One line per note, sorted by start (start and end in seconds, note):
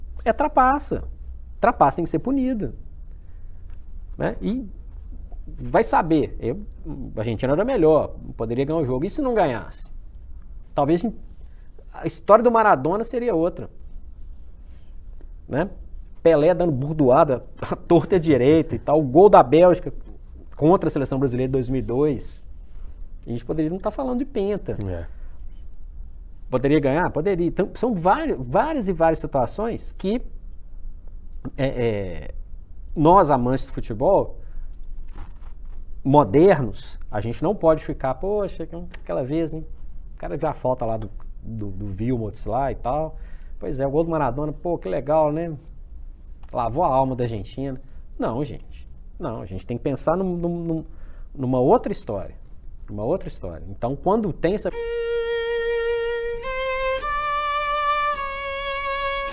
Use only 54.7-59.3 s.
54.73 56.43 A#4
56.43 57.01 C5
57.01 58.15 D5
58.15 59.30 C#5